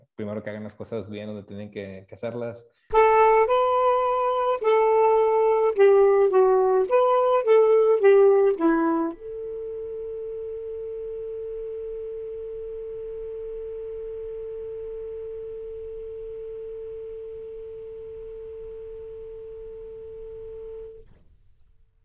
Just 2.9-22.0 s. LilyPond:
\new Staff \with { instrumentName = "saxophone" } { \time 4/4 \tempo 4 = 106 a'4 b'2 a'4~ | a'4 g'4 fis'4 b'4 | a'4 g'4 e'4 a'4~ | a'1~ |
a'1~ | a'1~ | a'1~ | a'1 | }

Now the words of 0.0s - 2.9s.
primero que hagan las cosas bien donde tienen que, que hacerlas